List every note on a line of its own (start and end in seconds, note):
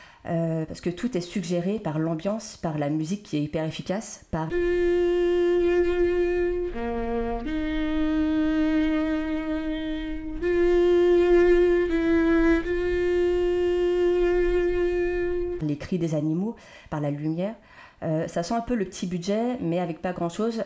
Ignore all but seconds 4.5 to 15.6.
4.50 6.72 F4
6.73 7.45 A#3
7.45 10.41 D#4
10.41 11.89 F4
11.89 12.63 E4
12.64 15.60 F4